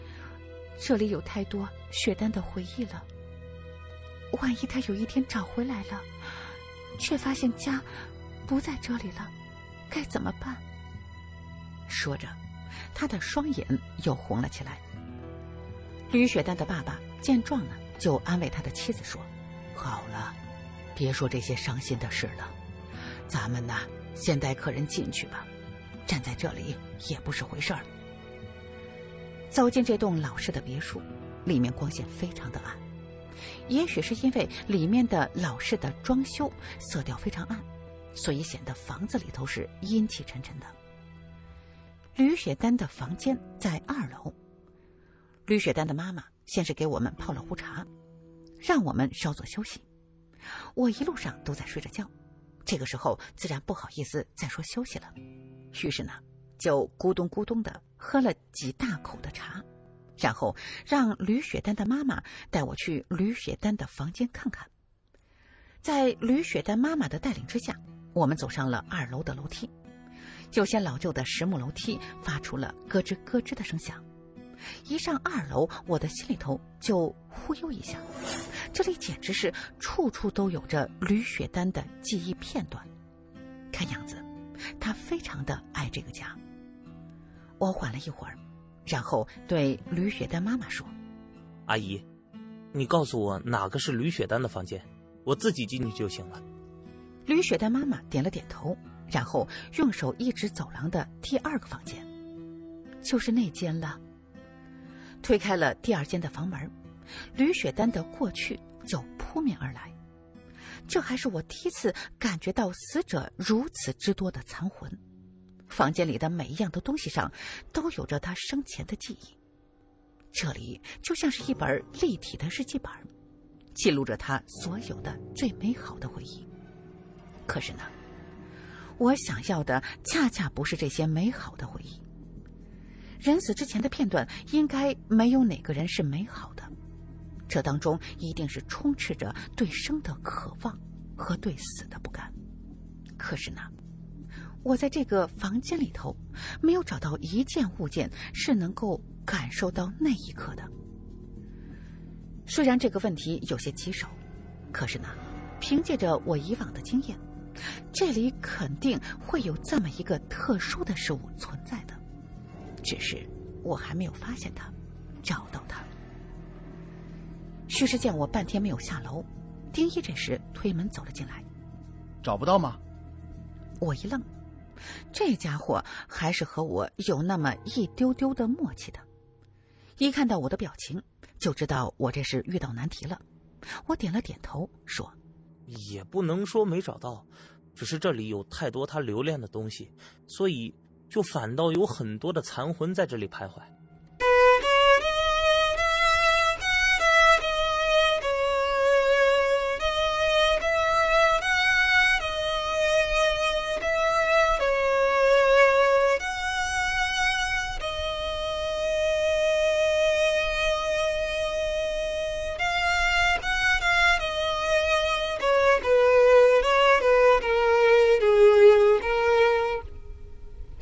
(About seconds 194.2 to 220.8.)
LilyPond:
\new Staff \with { instrumentName = "violin" } { \time 4/4 \tempo 4 = 75 b'8 cis''8 dis''4 e''4 fis''8 e''8 | dis''4 cis''2 dis''4 | e''4 fis''4 dis''2 | e''4 cis''2 fis''4~ |
fis''4 dis''2.~ | dis''2. f''4 | fis''8 f''8 dis''4. cis''8 b'4 | cis''8 b'8 ais'4 gis'4 ais'4 | }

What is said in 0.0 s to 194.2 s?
这里有太多雪丹的回忆了。万一他有一天找回来了，却发现家不在这里了，该怎么办？说着，他的双眼又红了起来。吕雪丹的爸爸见状呢，就安慰他的妻子说：“好了，别说这些伤心的事了，咱们呢，先带客人进去吧。站在这里也不是回事儿。”走进这栋老式的别墅，里面光线非常的暗，也许是因为里面的老式的装修色调非常暗，所以显得房子里头是阴气沉沉的。吕雪丹的房间在二楼，吕雪丹的妈妈先是给我们泡了壶茶，让我们稍作休息。我一路上都在睡着觉，这个时候自然不好意思再说休息了，于是呢。就咕咚咕咚的喝了几大口的茶，然后让吕雪丹的妈妈带我去吕雪丹的房间看看。在吕雪丹妈妈的带领之下，我们走上了二楼的楼梯。有些老旧的实木楼梯发出了咯吱咯吱的声响。一上二楼，我的心里头就忽悠一下，这里简直是处处都有着吕雪丹的记忆片段。看样子，她非常的爱这个家。我缓了一会儿，然后对吕雪丹妈妈说：“阿姨，你告诉我哪个是吕雪丹的房间，我自己进去就行了。”吕雪丹妈妈点了点头，然后用手一指走廊的第二个房间，就是那间了。推开了第二间的房门，吕雪丹的过去就扑面而来。这还是我第一次感觉到死者如此之多的残魂。房间里的每一样的东西上，都有着他生前的记忆。这里就像是一本立体的日记本，记录着他所有的最美好的回忆。可是呢，我想要的恰恰不是这些美好的回忆。人死之前的片段，应该没有哪个人是美好的。这当中一定是充斥着对生的渴望和对死的不甘。可是呢？我在这个房间里头，没有找到一件物件是能够感受到那一刻的。虽然这个问题有些棘手，可是呢，凭借着我以往的经验，这里肯定会有这么一个特殊的事物存在的，只是我还没有发现它，找到它。徐师见我半天没有下楼，丁一这时推门走了进来，找不到吗？我一愣。这家伙还是和我有那么一丢丢的默契的。一看到我的表情，就知道我这是遇到难题了。我点了点头，说：“也不能说没找到，只是这里有太多他留恋的东西，所以就反倒有很多的残魂在这里徘徊。”